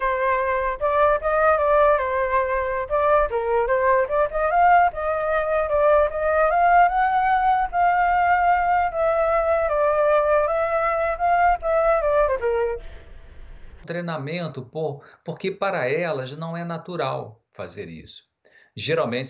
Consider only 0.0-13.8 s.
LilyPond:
\new Staff \with { instrumentName = "flute" } { \time 4/4 \tempo 4 = 150 c''2 d''4 dis''4 | d''4 c''2~ c''16 d''8.~ | d''16 ais'4 c''4 d''8 dis''8 f''8.~ | f''16 dis''2 d''4 dis''8.~ |
dis''16 f''4 fis''2 f''8.~ | f''2~ f''16 e''4.~ e''16~ | e''16 d''2 e''4.~ e''16 | f''4 e''4 d''8. c''16 ais'4 | }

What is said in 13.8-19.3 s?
treinamento, por, porque para elas não é natural fazer isso geralmente